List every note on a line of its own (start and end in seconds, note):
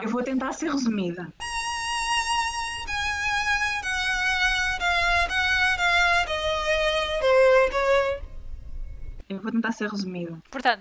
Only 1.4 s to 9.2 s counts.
1.40 2.85 A#5
2.87 3.82 G#5
3.82 4.79 F#5
4.79 5.28 F5
5.29 5.77 F#5
5.77 6.25 F5
6.26 7.21 D#5
7.21 7.69 C5
7.71 8.20 C#5